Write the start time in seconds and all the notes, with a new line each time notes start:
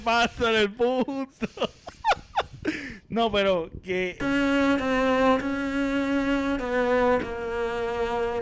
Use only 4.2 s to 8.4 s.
4.20 C#4
4.79 C4
5.40 C#4
6.59 B3
7.22 A#3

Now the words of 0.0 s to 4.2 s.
pasto en el punto. no, pero que